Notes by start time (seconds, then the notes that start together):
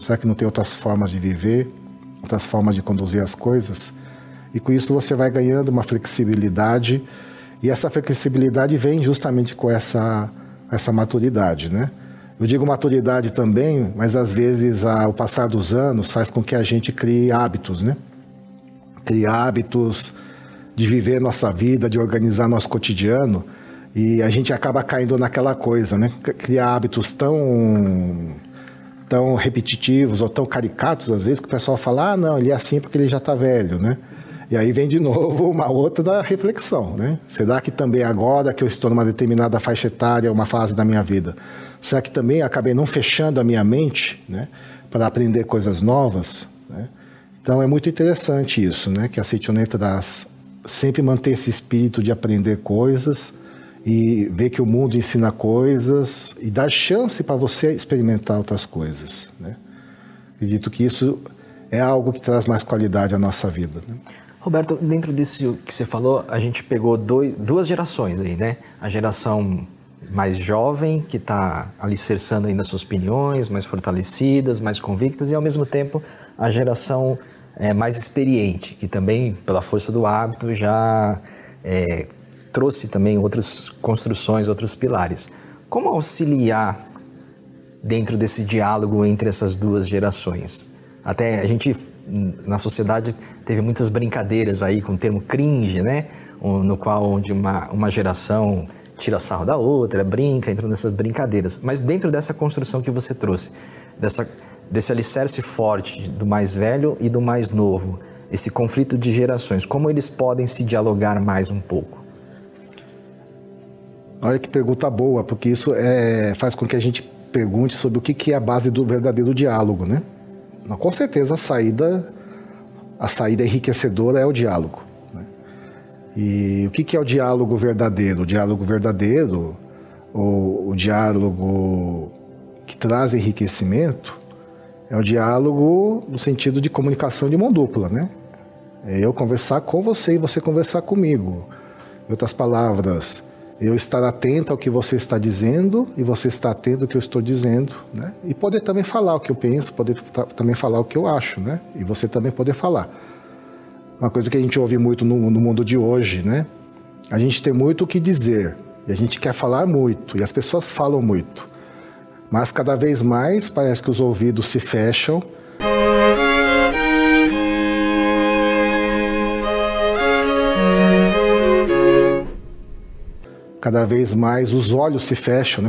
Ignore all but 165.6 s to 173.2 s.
165.60 G#3 G#4 C5 D#5
166.15 C#4 C#5 F5
166.45 C5
166.71 D#4 A#4 G5
167.29 G#3 C5 G#5
169.42 G#4 D#5
169.96 C#4 C#5 F5
170.25 D#5
170.55 F#3 A#4
171.11 G#3 G#4 C5
171.40 F#4
171.66 C#3 F4 G#4 C#5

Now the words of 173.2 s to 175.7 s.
cada vez mais os olhos se fecham, né?